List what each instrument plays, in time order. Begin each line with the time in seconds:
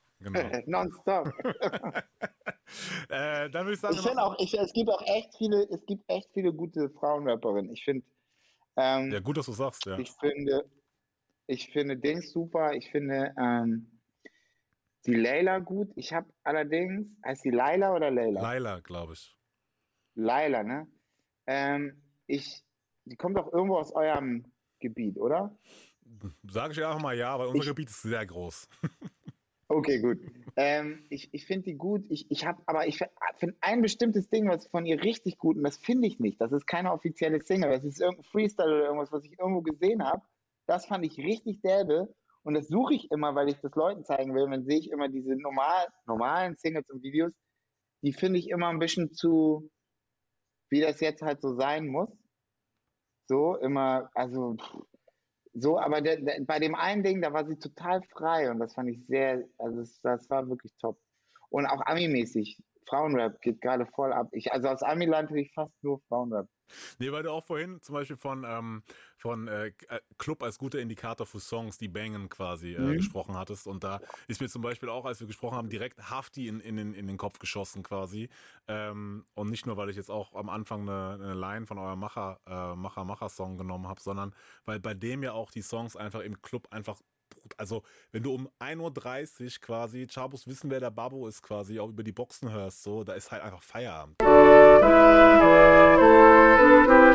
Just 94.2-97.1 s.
94.20 bassoon D3, clarinet F#4, oboe A4, flute D5
94.80 bassoon G#3, clarinet E4, oboe B4, flute E5
95.38 bassoon E3, oboe G#4, flute D5
95.97 bassoon A3, oboe A4, flute C5
96.56 bassoon B3, clarinet D4, flute B4
96.85 bassoon C4, clarinet E4, oboe G4